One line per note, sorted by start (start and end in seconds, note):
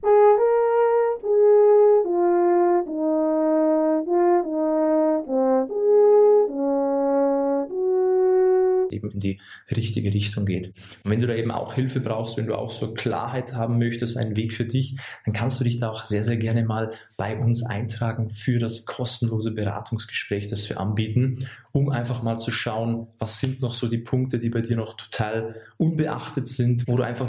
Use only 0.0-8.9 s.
0.03 0.38 G#4
0.38 1.19 A#4
1.23 2.04 G#4
2.04 2.85 F4
2.86 4.06 D#4
4.06 4.43 F4
4.43 5.24 D#4
5.26 5.67 C4
5.69 6.47 G#4
6.47 7.69 C#4
7.69 8.90 F#4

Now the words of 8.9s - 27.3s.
eben in die richtige Richtung geht. Und wenn du da eben auch Hilfe brauchst, wenn du auch so Klarheit haben möchtest, einen Weg für dich, dann kannst du dich da auch sehr, sehr gerne mal bei uns eintragen für das kostenlose Beratungsgespräch, das wir anbieten, um einfach mal zu schauen, was sind noch so die Punkte, die bei dir noch total unbeachtet sind, wo du einfach